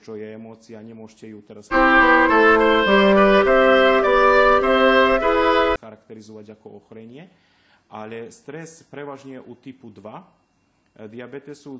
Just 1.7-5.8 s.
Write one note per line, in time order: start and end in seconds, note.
1.70 1.99 C4
1.70 2.87 E4
1.70 2.28 G4
1.70 2.84 C5
1.99 2.28 B3
2.28 2.85 A3
2.28 2.58 A4
2.60 3.15 C5
2.85 3.43 G3
2.85 5.20 G4
2.85 3.44 D5
3.15 3.44 B4
3.44 4.03 C4
3.44 4.03 C5
3.44 4.02 E5
4.02 4.61 B3
4.02 4.61 D5
4.61 5.19 C4
4.61 5.20 C5
4.61 5.76 E5
5.20 5.76 E4
5.20 5.76 G#4
5.20 5.76 B4